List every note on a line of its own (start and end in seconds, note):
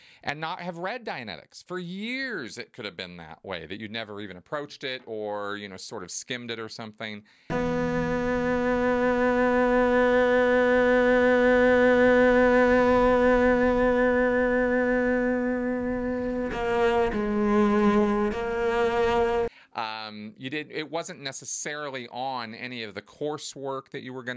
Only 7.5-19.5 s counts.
7.50 16.50 B3
16.51 17.11 A#3
17.12 18.31 G#3
18.31 19.48 A#3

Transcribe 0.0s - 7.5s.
and not have read Dianetics. For years, it could have been that way, that you'd never even approached it or, you know, sort of skimmed it or something.